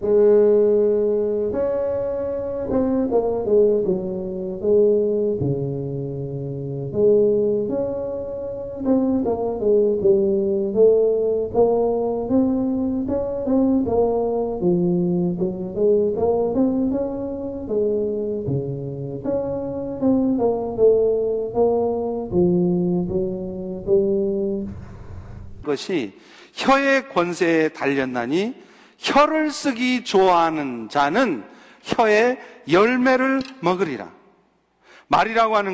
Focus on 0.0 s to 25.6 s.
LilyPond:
\new Staff \with { instrumentName = "tuba" } { \time 4/4 \tempo 4 = 78 gis2 cis'4. c'8 | ais8 gis8 fis4 gis4 cis4~ | cis4 gis4 cis'4. c'8 | ais8 gis8 g4 a4 ais4 |
c'4 cis'8 c'8 ais4 f4 | fis8 gis8 ais8 c'8 cis'4 gis4 | cis4 cis'4 c'8 ais8 a4 | ais4 f4 fis4 g4 | }